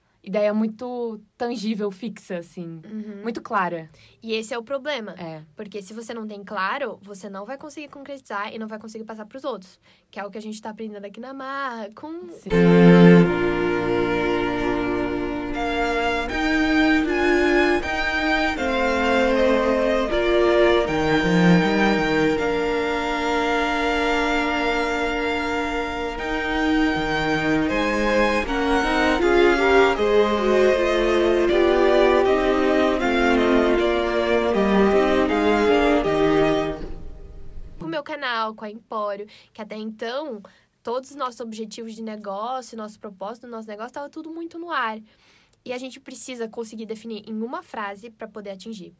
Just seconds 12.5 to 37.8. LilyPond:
<<
  \new Staff \with { instrumentName = "violin" } { \time 4/4 \tempo 4 = 79 a'4 ais'2. | f''4 g''4 gis''4 g''4 | f''4 dis''4 d''4 g''4~ | g''4 f''2.~ |
f''2 g''2 | gis''4 fis''4 f''4 dis''4~ | dis''4 d''4 dis''4 f''8 dis''8 | d''4 dis''4 f''4 dis''4 | }
  \new Staff \with { instrumentName = "violin" } { \time 4/4 f'1 | ais'1 | c''2 ais'2~ | ais'1~ |
ais'1 | c''4 ais'4 gis'8 ais'8 c''4~ | c''4 g'2 f'4~ | f'4 g'4 gis'4 g'4 | }
  \new Staff \with { instrumentName = "viola" } { \time 4/4 c'4 d'2.~ | d'4 dis'4 f'4 dis'4 | c'2 f'4 dis'4~ | dis'4 d'2.~ |
d'2 dis'2~ | dis'4 cis'8 dis'8 f'8 g'8 gis'8 fis'8 | f'2 dis'4 c'4 | ais4. dis'4 d'8 dis'4 | }
  \new Staff \with { instrumentName = "cello" } { \time 4/4 f4 ais,2. | ais4 dis'4 d'4 dis'4 | a2 ais4 dis8 f8 | g8 dis8 ais2.~ |
ais2 dis'4 dis4 | gis4 ais8 c'8 cis'4 gis4 | a4 b4 c'4 a4 | ais4 g8 c'8 gis8 ais8 dis4 | }
>>